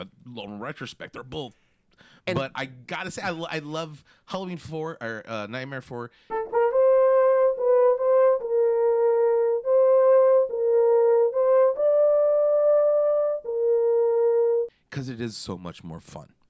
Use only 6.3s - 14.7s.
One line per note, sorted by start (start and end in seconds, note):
6.30 6.50 A4
6.52 6.72 A#4
6.72 7.55 C5
7.57 7.98 B4
7.98 8.40 C5
8.40 9.64 A#4
9.64 10.48 C5
10.49 11.32 A#4
11.32 11.74 C5
11.75 13.43 D5
13.44 14.69 A#4